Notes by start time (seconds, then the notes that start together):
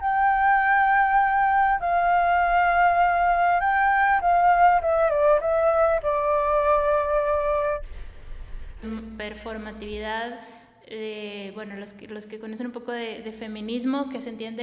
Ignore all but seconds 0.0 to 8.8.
0.00 G5
1.80 F5
3.60 G5
4.21 F5
4.81 E5
5.09 D5
5.40 E5
6.02 D5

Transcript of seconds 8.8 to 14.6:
performatividad. Eh, bueno, los que, los que conocen un poco de, de feminismo, que se entiende